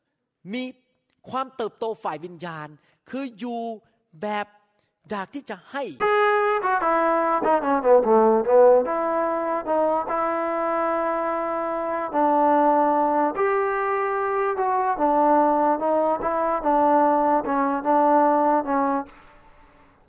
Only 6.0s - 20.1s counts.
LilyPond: \new Staff \with { instrumentName = "trombone" } { \time 4/4 \tempo 4 = 147 gis'4. fis'8 e'4. dis'8 | cis'8 b8 a4 b4 e'4~ | e'4 dis'4 e'2~ | e'2. d'4~ |
d'2 g'2~ | g'4 fis'4 d'2 | dis'4 e'4 d'2 | cis'4 d'2 cis'4 | }